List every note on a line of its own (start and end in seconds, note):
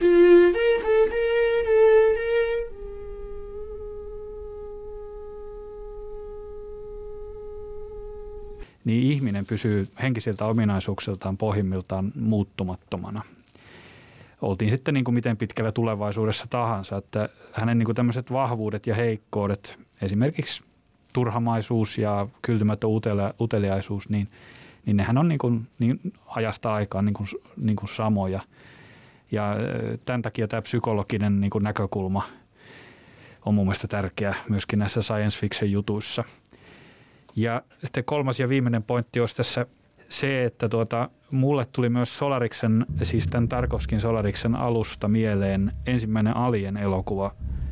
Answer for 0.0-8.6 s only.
0.01 0.54 F4
0.54 0.81 A#4
0.83 1.10 A4
1.11 1.65 A#4
1.65 2.16 A4
2.16 2.69 A#4
2.69 8.63 G#4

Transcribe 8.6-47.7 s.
niin ihminen pysyy henkisiltä ominaisuuksiltaan pohjimmiltaan muuttumattomana. Oltiin sitten niin kuin miten pitkällä tulevaisuudessa tahansa, että hänen niin kuin tämmöiset vahvuudet ja heikkoudet, esimerkiksi turhamaisuus ja kyltymätön uteliaisuus, niin, niin nehän on niin kuin, niin ajasta aikaan niin kuin, niin kuin samoja. Ja tämän takia tämä psykologinen niin kuin näkökulma on mun mielestä tärkeä myöskin näissä science fiction jutuissa. Ja sitten kolmas ja viimeinen pointti olisi tässä se, että tuota, mulle tuli myös Solariksen, siis tämän Tarkovskin Solariksen alusta mieleen ensimmäinen Alien elokuva,